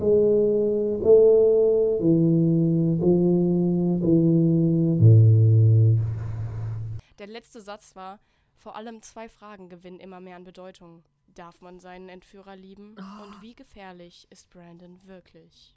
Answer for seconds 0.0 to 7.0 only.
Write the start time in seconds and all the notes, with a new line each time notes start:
0.00 G#3
1.03 A3
2.00 E3
3.01 F3
4.03 E3
5.00 A2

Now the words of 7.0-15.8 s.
Der letzte Satz war, vor allem zwei Fragen gewinnen immer mehr an Bedeutung. Darf man seinen Entführer lieben? Oh. Und wie gefährlich ist Brandon wirklich?